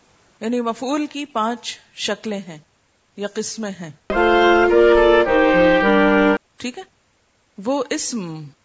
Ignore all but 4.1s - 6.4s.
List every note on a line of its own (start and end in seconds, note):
4.10 4.69 A3
4.10 5.27 F4
4.10 4.67 C5
4.10 4.70 F5
4.68 5.26 A#3
4.68 4.95 A#4
4.68 5.25 D5
4.95 5.23 A4
5.25 5.53 D#3
5.25 5.83 D#4
5.25 6.37 G4
5.25 5.82 C5
5.53 5.81 F3
5.81 6.37 G3
5.81 6.37 D4
5.81 6.37 A#4